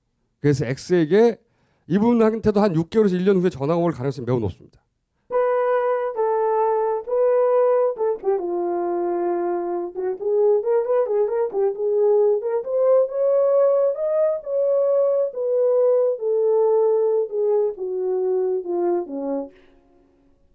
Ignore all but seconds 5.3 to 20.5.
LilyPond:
\new Staff \with { instrumentName = "horn" } { \time 4/4 \tempo 4 = 135 b'2 a'2 | b'2 a'8 g'8 f'4~ | f'2~ f'8 fis'8 gis'4 | ais'8 b'8 gis'8 ais'8 g'8 gis'4. |
ais'8 c''4 cis''2 dis''8~ | dis''8 cis''2 b'4.~ | b'8 a'2~ a'8 gis'4 | fis'2 f'4 cis'4 | }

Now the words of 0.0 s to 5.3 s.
그래서 X에게 이분한테도 한 6개월에서 1년 후에 전화가 올 가능성이 매우 높습니다.